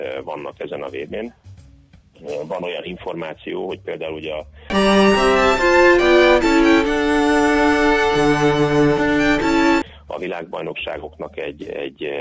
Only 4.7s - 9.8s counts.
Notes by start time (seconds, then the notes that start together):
4.70 G3 G4 D5 A#5
5.15 C4 E5
5.35 A5
5.58 F4 C5
5.97 B3 D5 G5
6.40 C#4 E4 A4 A5
6.63 G5
6.85 D4 F#5
8.14 D3
8.97 D4
9.17 G5
9.39 C#4 E4 A5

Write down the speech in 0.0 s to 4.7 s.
vannak ezen a vb van olyan információ, hogy például ugye a,